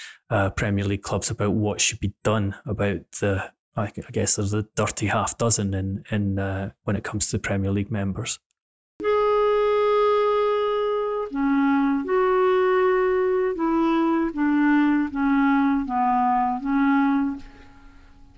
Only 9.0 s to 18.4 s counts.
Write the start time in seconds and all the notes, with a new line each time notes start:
9.00 G#4
11.30 C#4
12.04 F#4
13.54 E4
14.33 D4
15.10 C#4
15.85 B3
16.60 C#4